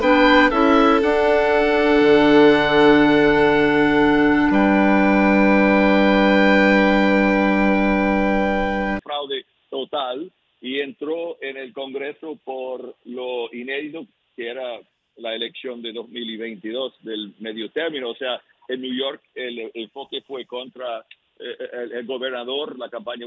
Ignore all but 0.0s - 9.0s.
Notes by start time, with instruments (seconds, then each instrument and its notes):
0.00 bassoon B3, clarinet D4, violin B4, oboe G5
0.50 bassoon C#4, clarinet E4, violin A4, oboe E5
1.02 bassoon D4, clarinet D4, oboe F#5
2.01 bassoon D3
4.50 bassoon G3, violin B4, oboe G5